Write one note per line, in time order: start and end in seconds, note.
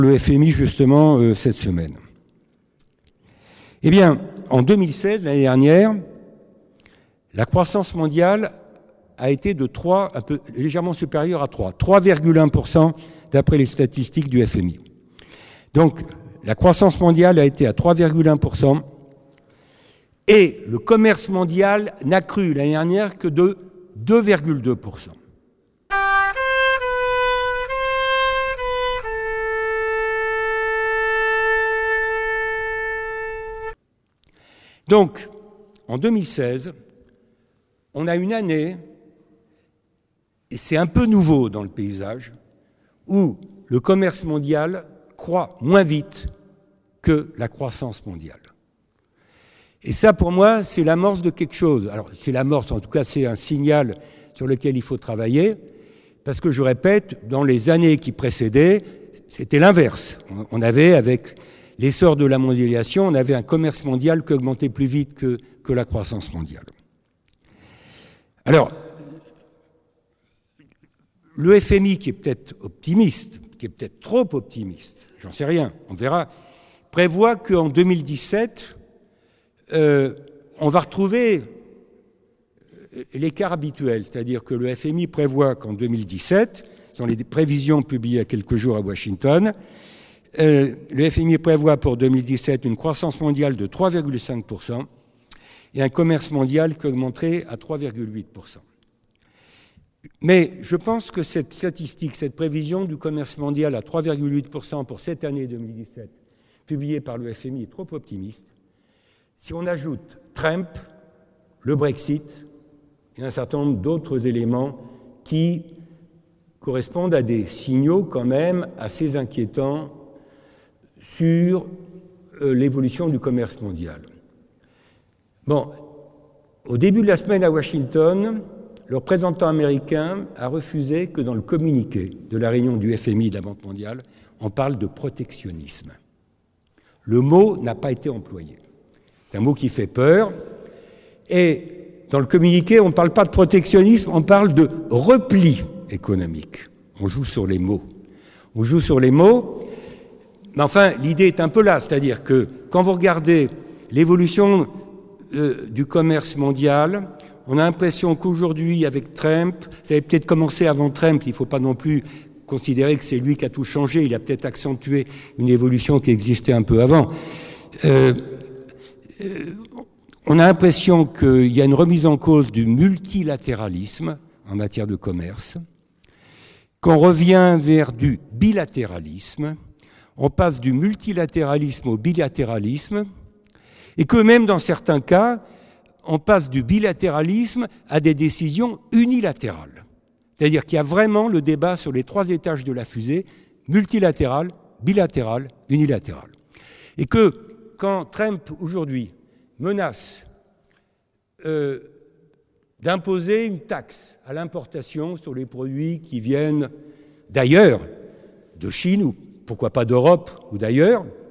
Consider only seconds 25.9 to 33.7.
25.90 26.33 G4
26.35 26.80 C5
26.80 27.68 B4
27.68 28.57 C5
28.57 29.02 B4
29.03 33.73 A4